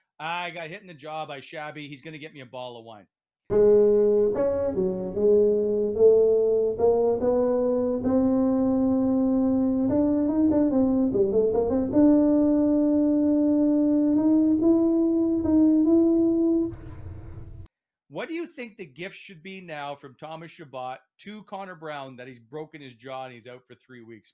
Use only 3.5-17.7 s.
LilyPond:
\new Staff \with { instrumentName = "tuba" } { \time 4/4 \tempo 4 = 146 gis2 cis'4 fis4 | gis2 a2 | ais4 b2 c'4~ | c'2.~ c'8 d'8~ |
d'8 dis'8 d'8 c'4 g8 a8 ais8 | c'8 d'2.~ d'8~ | d'2 dis'4 e'4~ | e'4 dis'4 e'2 | }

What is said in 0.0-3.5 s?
I got hit in the jaw by Shabby. He's going to get me a ball of wine.